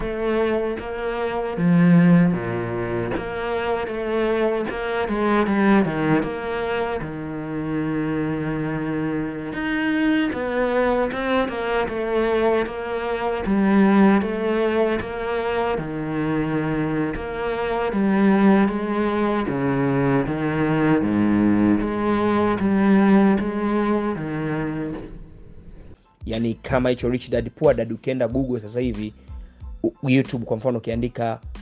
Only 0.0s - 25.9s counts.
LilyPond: \new Staff \with { instrumentName = "cello" } { \time 4/4 \tempo 4 = 77 a4 ais4 f4 ais,4 | ais4 a4 ais8 gis8 g8 dis8 | ais4 dis2.~ | dis16 dis'4 b4 c'8 ais8 a8.~ |
a16 ais4 g4 a4 ais8.~ | ais16 dis4.~ dis16 ais4 g4 | gis4 cis4 dis4 gis,4 | gis4 g4 gis4 dis4 | }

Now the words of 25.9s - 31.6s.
Yaani kama hicho rich dad poor dad ukienda google sasa hivi youtube kwa mfano ukiandika